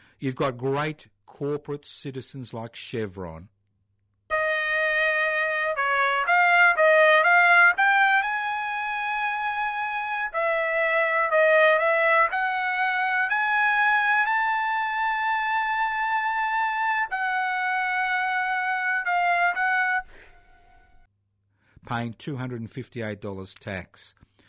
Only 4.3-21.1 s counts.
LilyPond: \new Staff \with { instrumentName = "trumpet" } { \time 4/4 \tempo 4 = 122 dis''2. cis''4 | f''4 dis''4 f''4 g''4 | gis''1~ | gis''16 e''2 dis''4 e''8.~ |
e''16 fis''2 gis''4.~ gis''16~ | gis''16 a''2.~ a''8.~ | a''2 fis''2~ | fis''2 f''4 fis''4 | }